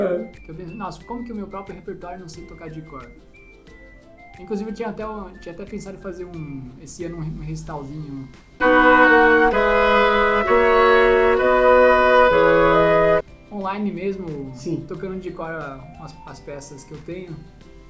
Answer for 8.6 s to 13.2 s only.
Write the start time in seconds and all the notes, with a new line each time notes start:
8.60 B3 D#4 F#4 B4
9.05 A#3 F#5
9.51 G#3 G#4 B4 E5
10.43 A#3 F#4 C#5
11.37 B3 B4 D#5
12.29 E3 G#4 C#5
12.73 D#5